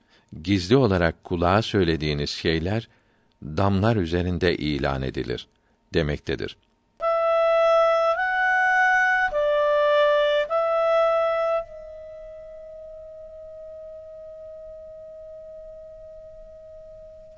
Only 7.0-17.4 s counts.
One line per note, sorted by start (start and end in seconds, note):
7.00 8.15 E5
8.15 9.30 F#5
9.31 10.46 D5
10.48 11.63 E5
11.63 17.37 D#5